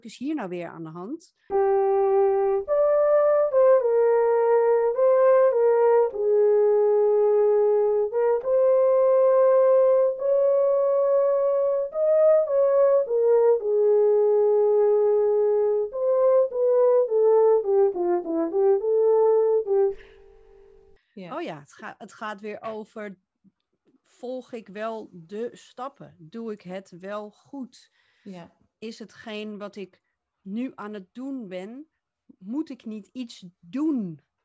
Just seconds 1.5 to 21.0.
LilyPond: \new Staff \with { instrumentName = "horn" } { \time 4/4 \tempo 4 = 104 g'2 d''4. c''8 | ais'2 c''4 ais'4 | gis'2.~ gis'8 ais'8 | c''2. cis''4~ |
cis''2 dis''4 cis''4 | ais'4 gis'2.~ | gis'4 c''4 b'4 a'4 | g'8 f'8 e'8 g'8 a'4. g'8 | }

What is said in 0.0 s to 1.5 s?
is hier nou weer aan de hand?